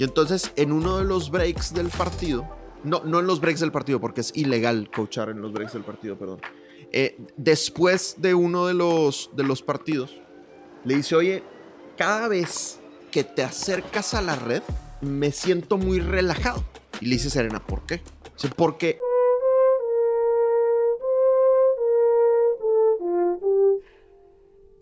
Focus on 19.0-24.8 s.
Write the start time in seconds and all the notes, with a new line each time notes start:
19.00 B4
19.40 C5
19.79 A#4
20.99 C5
21.77 A#4
22.59 A4
22.99 F4
23.41 G4